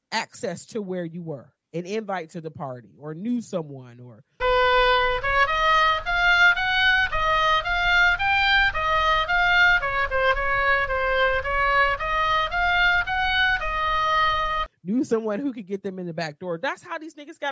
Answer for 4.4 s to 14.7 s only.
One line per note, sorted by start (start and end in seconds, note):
4.40 5.21 B4
5.22 5.47 C#5
5.47 6.01 D#5
6.05 6.55 F5
6.55 7.09 F#5
7.11 7.64 D#5
7.64 8.18 F5
8.18 8.72 G5
8.73 9.27 D#5
9.27 9.80 F5
9.80 10.07 C#5
10.10 10.35 C5
10.35 10.88 C#5
10.88 11.42 C5
11.43 11.97 C#5
11.98 12.50 D#5
12.50 13.04 F5
13.06 13.59 F#5
13.59 14.66 D#5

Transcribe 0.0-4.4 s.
access to where you were an invite to the party or knew someone or